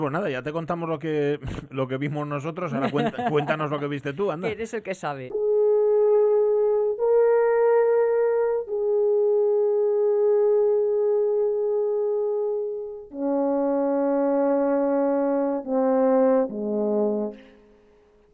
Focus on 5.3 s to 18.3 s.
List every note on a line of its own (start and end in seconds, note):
5.30 6.97 G#4
6.97 8.66 A#4
8.66 13.10 G#4
13.10 15.64 C#4
15.64 16.48 C4
16.49 17.34 G#3